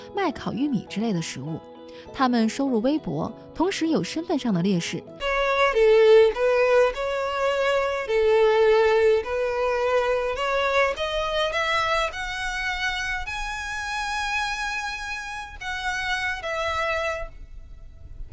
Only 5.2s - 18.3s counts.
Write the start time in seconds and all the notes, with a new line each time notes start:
5.20 C#5
5.74 A4
6.34 B4
6.94 C#5
8.07 A4
9.23 B4
10.36 C#5
10.96 D#5
11.52 E5
12.12 F#5
13.26 G#5
15.60 F#5
16.42 E5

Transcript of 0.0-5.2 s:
卖烤玉米之类的食物。他们收入微薄，同时有身份上的劣势，